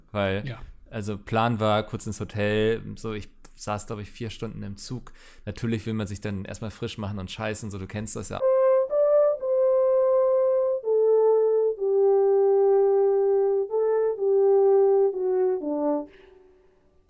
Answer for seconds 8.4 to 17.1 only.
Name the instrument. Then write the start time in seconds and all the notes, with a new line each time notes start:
horn
8.40 C5
8.90 D5
9.39 C5
10.83 A4
11.77 G4
13.69 A4
14.17 G4
15.12 F#4
15.60 D4